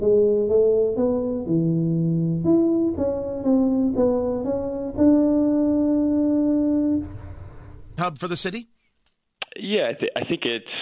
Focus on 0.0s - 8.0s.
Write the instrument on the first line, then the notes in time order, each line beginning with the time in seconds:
tuba
0.00 G#3
0.48 A3
0.96 B3
1.46 E3
2.44 E4
2.97 C#4
3.43 C4
3.95 B3
4.44 C#4
4.97 D4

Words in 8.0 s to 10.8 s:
hub for the city? Yeah, I, th- I think it's